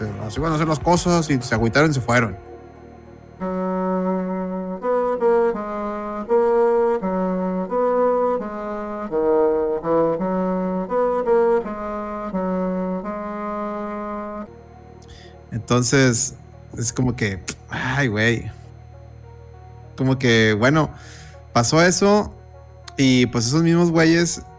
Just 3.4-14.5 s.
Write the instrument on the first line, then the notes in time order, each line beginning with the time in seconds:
bassoon
3.40 F#3
4.80 B3
5.19 A#3
5.53 G#3
6.28 A#3
7.00 F#3
7.68 B3
8.38 G#3
9.09 D#3
9.82 E3
10.18 F#3
10.87 B3
11.24 A#3
11.64 G#3
12.32 F#3
13.02 G#3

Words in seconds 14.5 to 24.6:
Entonces, es como que, ay, güey. Como que, bueno, pasó eso y pues esos mismos güeyes,